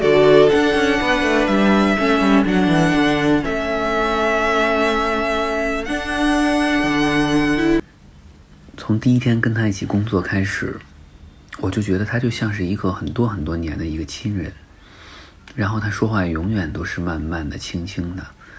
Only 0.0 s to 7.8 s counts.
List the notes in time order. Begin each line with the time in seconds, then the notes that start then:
0.00 D3 F#4 A4 D5
0.49 D4 F#5
0.75 C#4
1.00 B3 B4
1.22 A3
1.46 G3 E5
1.96 A3 C#4 A4
2.20 G3
2.45 F#3 D4 F#5
2.67 E3
2.94 D3
3.41 A3 C#4 E5
5.84 D4 F#5
6.83 D3
7.58 E4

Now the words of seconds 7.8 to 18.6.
从第一天跟他一起工作开始，我就觉得他就像是一个很多很多年的一个亲人。然后他说话永远都是慢慢的、轻轻的，